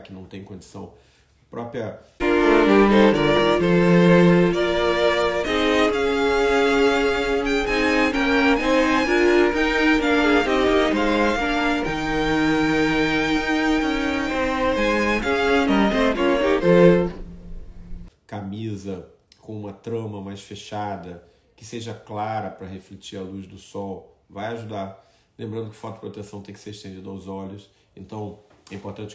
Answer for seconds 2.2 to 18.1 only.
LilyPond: <<
  \new Staff \with { instrumentName = "violin" } { \time 4/4 \tempo 4 = 129 ais'4. c''8 d''4 c''4~ | c''4 d''2 dis''4 | f''2.~ f''16 g''8 gis''16~ | gis''8. g''4 gis''2 g''16~ |
g''8. f''4 dis''4 f''4~ f''16~ | f''8. g''2.~ g''16~ | g''2. gis''4 | f''4 dis''4 cis''4 c''4 | }
  \new Staff \with { instrumentName = "violin" } { \time 4/4 f'4 g'8 a'8 ais'4 a'4~ | a'4 ais'2 gis'4~ | gis'1~ | gis'8. ais'4 c''4 ais'4~ ais'16~ |
ais'4~ ais'16 gis'8 g'4 c''4 ais'16~ | ais'1~ | ais'2 c''2 | gis'4 ais'8 c''8 f'8 g'8 a'4 | }
  \new Staff \with { instrumentName = "viola" } { \time 4/4 d'4. dis'8 f'2~ | f'2. dis'4 | cis'2.~ cis'8. dis'16~ | dis'8. cis'4 dis'4 f'4 dis'16~ |
dis'8. d'4 dis'2 d'16~ | d'8. dis'2.~ dis'16~ | dis'1 | cis'4. c'8 cis'8 dis'8 f'4 | }
  \new Staff \with { instrumentName = "cello" } { \time 4/4 ais8 a8 g4 d8 dis8 f4~ | f4 ais2 c'4 | cis'2.~ cis'8. c'16~ | c'8. ais4 c'4 d'4 dis'16~ |
dis'8. ais4 c'8 ais8 gis4 ais16~ | ais8. dis2.~ dis16 | dis'4 cis'4 c'4 gis4 | cis'4 g8 a8 ais4 f4 | }
>>